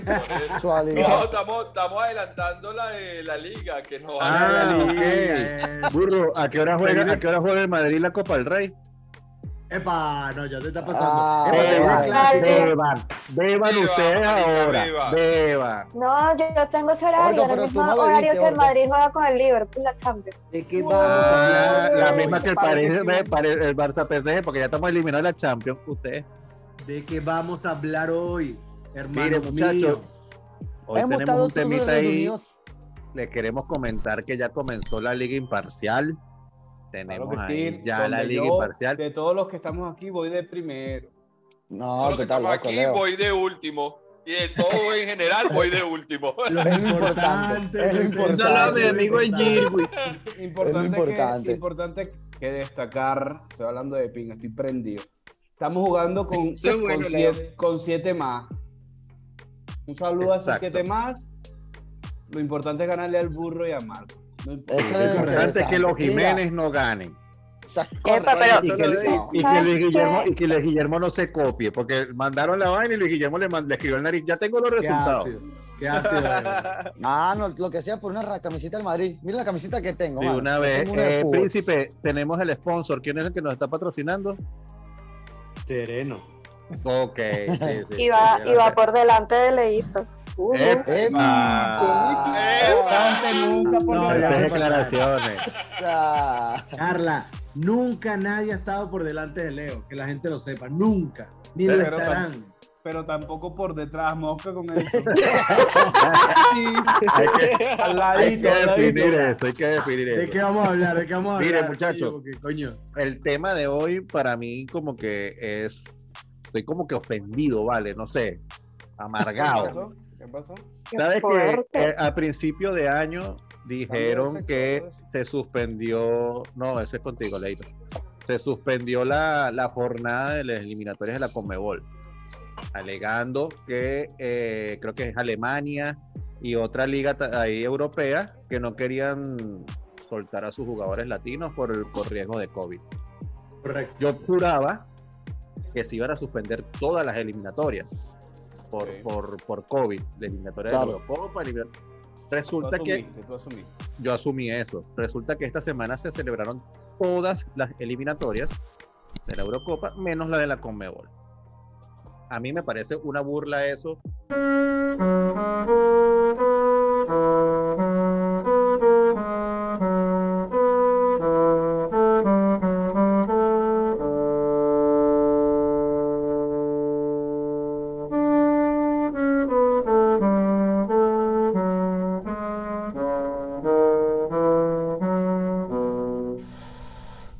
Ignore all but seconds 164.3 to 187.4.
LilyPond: \new Staff \with { instrumentName = "bassoon" } { \time 4/4 \tempo 4 = 87 cis'4 fis8 gis8 ais4 b4 | e4 fis4 b8 ais8 gis4 | fis4 b4 e4 a8 g8 | fis8 g8 a4 d2~ |
d1 | d'4. cis'8 b8 a8 g4 | a4 fis4 gis4 cis4 | dis4 e4 fis4 b,4 | }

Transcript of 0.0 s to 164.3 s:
No, estamos, estamos adelantando la de la liga, que no va Ah, a la ok. liga. Burro, ¿a qué hora juega, a qué hora juega el Madrid la Copa del Rey? Epa, no, ya te está pasando. Ah, Epa, Beban, beban, beban Beba, ustedes ahora, beba. beban. no, yo, yo tengo ese horario, tú mismo no horario que el. Madrid juega con el Liverpool, la Champions. ¿De qué vamos a Ah, hablar? la misma que el Parece París, que- el, Barça PSG, porque ya estamos eliminados de la Champions. Ustedes. ¿De qué vamos a hablar hoy, hermanos Mire, muchachos, míos? Hoy Hemos tenemos un temita ahí. reunidos. Le queremos comentar que ya comenzó la Liga Imparcial. Tenemos Claro que ahí sí, ya la Liga yo, Imparcial. De todos los que estamos aquí, voy de primero. No, que estamos aquí, Leo. voy de último. Y de todo en general, voy de último. Lo Es lo importante, es lo importante. Mi amigo el importante. Que, importante que destacar, estoy hablando de ping, estoy prendido. Estamos jugando con, es bueno, con, siete, con siete más. Un saludo a esos siete más. Lo importante es ganarle al burro y a Marco. No importa. Eso Lo es importante es que los Jiménez no ganen. Epa, pero- Y que, eso lo digo. y que ¿Sabes Luis Guillermo, qué? y que Luis Guillermo no se copie, porque mandaron la vaina y Luis Guillermo le, mand- le escribió el nariz. Ya tengo los ¿Qué resultados. ácido? ¿Qué. Ah, no, lo que sea por una camiseta del Madrid. Mira la camiseta que tengo. De una vez, eh. Príncipe, tenemos el sponsor. ¿Quién es el que nos está patrocinando? Sereno. Ok. sí, sí, Y va, sí, y va gracias. por delante de Leito. Uh, Epa. Nunca por No. Estas declaraciones. Carla, nunca nadie ha estado por delante de Leo, que la gente lo sepa, nunca. Ni lo estarán. Pero tampoco por detrás, mosca con eso. Hay que, al hay que ladito, al ladito. definir eso, hay que definir ¿De eso. qué vamos a hablar? ¿De qué vamos a Mire, hablar? muchacho. Oye, porque, coño, El tema de hoy para mí como que es estoy como que ofendido, vale, no sé, ¿Qué amargado. Pasó? ¿Qué pasó? Qué ¿Sabes que eh, al principio de año dijeron que se suspendió, no, ese es contigo, Leito, se suspendió la, la jornada de las eliminatorias de la Conmebol, alegando que eh, creo que es Alemania y otra liga ahí europea que no querían soltar a sus jugadores latinos por, el- por riesgo de COVID. Correcto. Yo juraba que se iban a suspender todas las eliminatorias por, por, por COVID, la eliminatoria Claro. de la Eurocopa. Tú Resulta que asumiste, tú asumiste. yo asumí eso. Resulta que esta semana se celebraron todas las eliminatorias de la Eurocopa, menos la de la Conmebol. A mí me parece una burla eso.